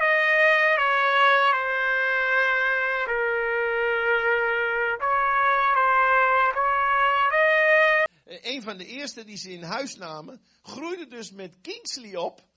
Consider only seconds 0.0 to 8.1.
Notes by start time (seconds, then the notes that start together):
0.00 D#5
0.77 C#5
1.52 C5
3.07 A#4
5.00 C#5
5.75 C5
6.54 C#5
7.30 D#5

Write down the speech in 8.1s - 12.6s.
Eh, een van de eerste die ze in huis namen, groeide dus met Kingsley op